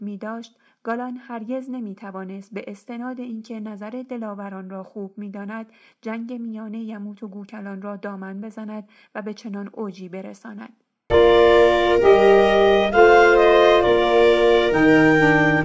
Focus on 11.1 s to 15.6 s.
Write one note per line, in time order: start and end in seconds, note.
11.10 12.01 A#3
11.10 11.99 F4
11.10 12.90 A#4
11.10 11.98 D5
11.99 12.92 G3
11.99 12.90 G4
11.99 12.92 D#5
12.92 13.83 A3
12.92 14.70 F4
12.92 13.83 C5
12.92 13.37 F5
13.37 13.81 D#5
13.81 14.72 A#3
13.81 15.65 A#4
13.81 14.72 D5
14.70 15.63 D#3
14.70 15.15 D#4
14.70 15.63 G5
15.18 15.63 D4